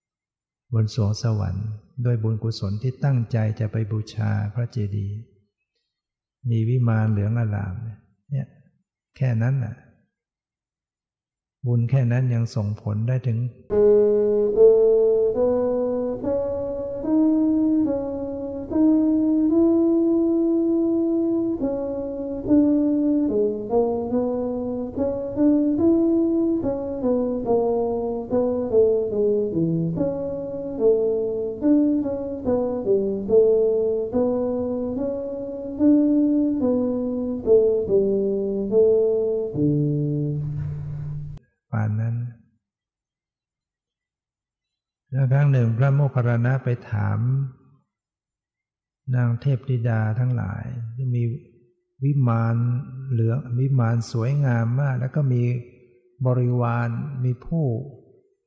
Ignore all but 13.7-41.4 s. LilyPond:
\new Staff \with { instrumentName = "tuba" } { \time 4/4 \tempo 4 = 72 gis4 a4 b4 cis'4 | dis'4 cis'4 dis'4 e'4~ | e'4. cis'4 d'4 gis8 | ais8 b4 cis'8 d'8 e'4 cis'8 |
b8 ais4 b8 a8 gis8 e8 cis'8~ | cis'8 a4 d'8 cis'8 b8 g8 a8~ | a8 b4 cis'4 d'4 b8~ | b8 a8 g4 a4 d4 | }